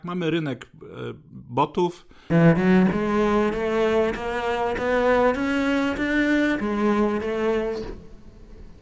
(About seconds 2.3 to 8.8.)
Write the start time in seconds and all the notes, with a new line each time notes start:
2.30 E3
2.56 F#3
2.92 G#3
3.53 A3
4.15 A#3
4.77 B3
5.34 C#4
5.97 D4
6.59 G#3
7.21 A3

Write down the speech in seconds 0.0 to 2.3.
Mamy rynek e, botów.